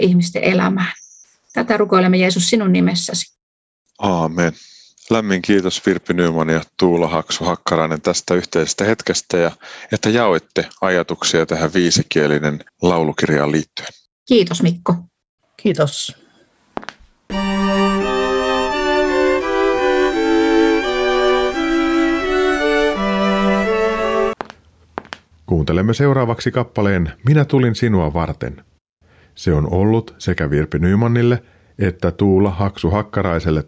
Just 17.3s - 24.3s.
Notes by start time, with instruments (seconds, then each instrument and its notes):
17.30 cello G3, viola G4, violin D5 A#5
18.00 cello C4, violin D#5 A5
18.70 cello D4, viola F#4, violin D5
19.09 violin C5
19.40 cello E4, viola G4, violin B4 G5
19.77 cello D4, viola F#4
20.12 cello C#4, viola E4, violin A4
20.81 cello B3, viola F#4, violin D5
21.52 cello C#4, viola E4, violin E5
22.19 viola F#4, violin F#5
22.26 cello D4
22.59 viola A4, violin D5
22.94 cello G3, viola B4, violin E5
23.64 cello A3, viola A4, violin C#5
24.02 viola G4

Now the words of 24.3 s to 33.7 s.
Kuuntelemme seuraavaksi kappaleen Minä tulin sinua varten. Se on ollut sekä Virpi Nymannille että Tuula Haksu Hakkaraiselle